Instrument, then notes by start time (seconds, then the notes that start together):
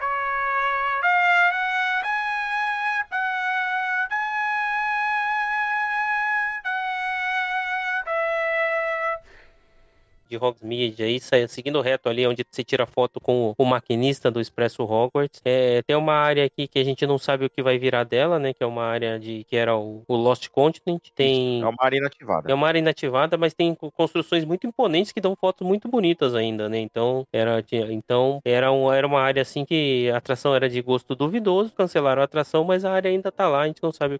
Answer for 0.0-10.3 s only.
trumpet
0.00 C#5
1.02 F5
1.51 F#5
2.03 G#5
3.10 F#5
4.09 G#5
6.64 F#5
8.05 E5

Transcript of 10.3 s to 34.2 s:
de Hogsmeade, aí, seguindo reto ali, onde você tira foto com o, maquinista do Expresso Hogwarts, é, tem uma área aqui que a gente não sabe o que vai virar dela, né? Que é uma área de que era o, o Lost Continent. Tem, é uma área inativada. É uma área inativada, mas tem construções muito imponentes que dão fotos muito bonitas ainda, né? Então, era, então era, um, era uma área assim que a atração era de gosto duvidoso, cancelaram a atração, mas a área ainda tá lá, a gente não sabe o